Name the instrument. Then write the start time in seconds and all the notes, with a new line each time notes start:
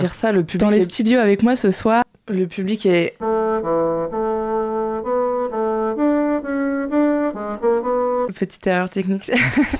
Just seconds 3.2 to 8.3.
bassoon
3.20 A3
3.61 E3
4.10 A3
5.03 B3
5.50 A3
5.95 D4
6.42 C#4
6.89 D4
7.34 G#3
7.61 A#3
7.82 B3